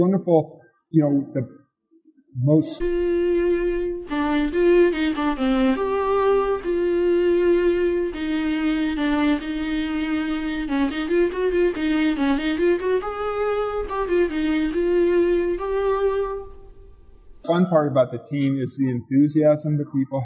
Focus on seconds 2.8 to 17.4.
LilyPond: \new Staff \with { instrumentName = "viola" } { \time 4/4 \tempo 4 = 141 f'2. d'4 | f'4 dis'8 d'8 c'4 g'4~ | g'4 f'2.~ | f'8 dis'2 d'4 dis'8~ |
dis'2~ dis'8 cis'8 dis'8 f'8 | fis'8 f'8 dis'4 cis'8 dis'8 f'8 fis'8 | gis'2 g'8 f'8 dis'4 | f'2 g'2 | }